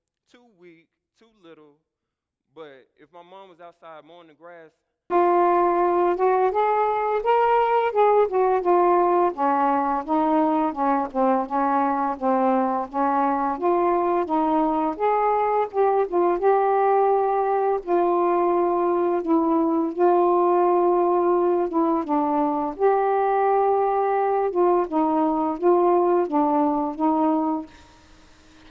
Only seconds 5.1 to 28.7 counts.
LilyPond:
\new Staff \with { instrumentName = "saxophone" } { \time 4/4 \tempo 4 = 85 f'4. fis'8 gis'4 ais'4 | gis'8 fis'8 f'4 cis'4 dis'4 | cis'8 c'8 cis'4 c'4 cis'4 | f'4 dis'4 gis'4 g'8 f'8 |
g'2 f'2 | e'4 f'2~ f'8 e'8 | d'4 g'2~ g'8 f'8 | dis'4 f'4 d'4 dis'4 | }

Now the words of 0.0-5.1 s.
too weak, too little. But if my mom was outside mowing the grass,